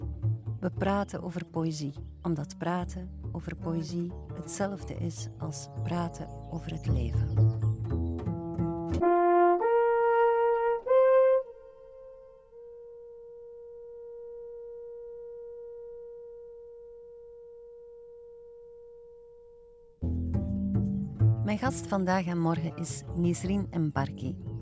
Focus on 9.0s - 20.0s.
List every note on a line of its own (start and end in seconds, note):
9.00 9.60 F4
9.60 10.82 A#4
10.85 11.45 C5
11.45 20.02 A#4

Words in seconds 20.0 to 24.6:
Mijn gast vandaag en morgen is Nisrin Mbarki.